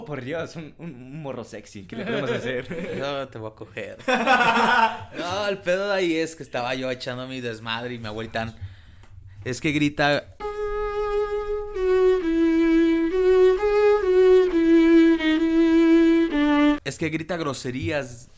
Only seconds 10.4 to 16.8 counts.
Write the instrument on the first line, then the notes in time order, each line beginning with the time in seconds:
viola
10.40 G#4
11.75 F#4
12.22 E4
13.11 F#4
13.58 G#4
14.02 F#4
14.52 E4
15.19 D#4
15.37 E4
16.31 D4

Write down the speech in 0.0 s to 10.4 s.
por Dios, un, un, un morro sexy. ¿Qué le podemos hacer? No, te voy a coger. No, el pedo de ahí es que estaba yo echando mi desmadre y mi abuelita. Es que grita,